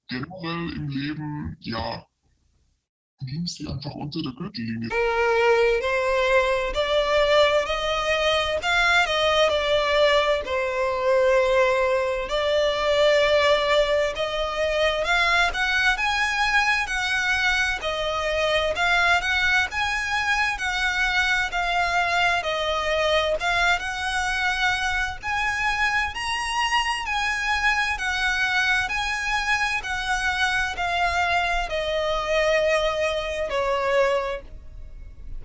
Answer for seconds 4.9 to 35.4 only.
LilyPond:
\new Staff \with { instrumentName = "violin" } { \time 4/4 \tempo 4 = 65 ais'4 c''4 d''4 dis''4 | f''8 dis''8 d''4 c''2 | d''2 dis''4 f''8 fis''8 | gis''4 fis''4 dis''4 f''8 fis''8 |
gis''4 fis''4 f''4 dis''4 | f''8 fis''4. gis''4 ais''4 | gis''4 fis''4 gis''4 fis''4 | f''4 dis''2 cis''4 | }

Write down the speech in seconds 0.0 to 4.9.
generell im Leben, ja, Memes, die einfach unter der Gürtellinie